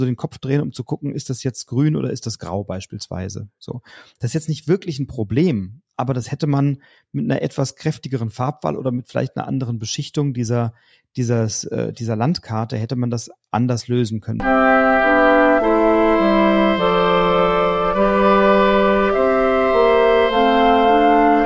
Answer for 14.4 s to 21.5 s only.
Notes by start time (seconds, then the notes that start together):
14.40 C4 G4 E5
15.02 B3 D4
15.59 A3 E4 C5
16.18 G3
16.76 F3 A4 D5
17.94 G3 G4 B4
19.13 C4 C5 E5
19.72 A#3
20.29 A3 C4 F5
20.88 D4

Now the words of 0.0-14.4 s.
so den Kopf drehen, um zu gucken, ist das jetzt grün oder ist das grau beispielsweise. So, das ist jetzt nicht wirklich ein Problem, aber das hätte man mit einer etwas kräftigeren Farbwahl oder mit vielleicht einer anderen Beschichtung dieser, dieses, äh, dieser Landkarte hätte man das anders lösen können,